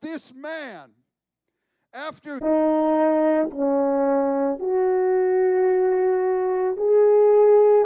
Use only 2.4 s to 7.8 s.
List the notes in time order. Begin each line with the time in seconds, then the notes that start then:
2.40 D#4
3.50 C#4
4.59 F#4
6.76 G#4